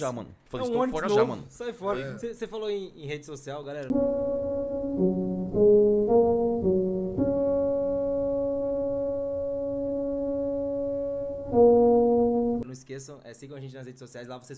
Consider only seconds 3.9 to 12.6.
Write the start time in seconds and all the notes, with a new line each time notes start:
3.90 C#4
4.98 F#3
5.54 G#3
6.07 A#3
6.62 F#3
7.17 C#4
11.52 A#3